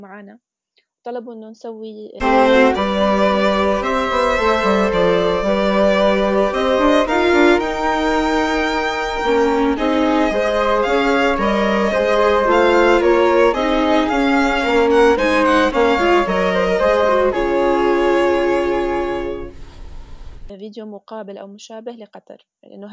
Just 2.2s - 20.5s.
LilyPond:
<<
  \new Staff \with { instrumentName = "violin" } { \time 4/4 \tempo 4 = 111 c''4 d''2 e''4~ | e''4 d''2. | dis''4 f''4 g''2~ | g''2 dis''2 |
f''4 dis''2 f''4 | cis''4 dis''4 f''4. fis''8 | gis''8 fis''8 f''4 dis''2 | cis''1 | }
  \new Staff \with { instrumentName = "flute" } { \time 4/4 g'8 fis'8 b'2 c''4~ | c''2 b'2 | c''4 ais'2.~ | ais'2 gis'4 c''4 |
cis''2 c''2 | ais'4 gis'2 ais'4 | c''4 cis''4. c''16 ais'16 c''4 | gis'1 | }
  \new Staff \with { instrumentName = "viola" } { \time 4/4 c'4 g'2. | a'2 g'2~ | g'4 f'4 dis'2~ | dis'4 cis'4 dis'4 gis'4~ |
gis'4 ais'4 gis'4 f'4~ | f'4 dis'4 cis'2 | dis'4 cis'8 f'8 ais'4 gis'8 fis'8 | f'1 | }
  \new Staff \with { instrumentName = "bassoon" } { \time 4/4 a4 g2 c'8 b8 | a8 g8 f4 g2 | c'8 d'8 dis'8 d'8 dis'2~ | dis'4 ais4 c'4 gis4 |
cis'4 g4 gis4 a4 | ais4 c'4 cis'4 ais4 | gis4 ais8 gis8 fis4 gis4 | cis1 | }
>>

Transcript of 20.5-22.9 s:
فيديو مقابل أو مشابه لقطر لأنه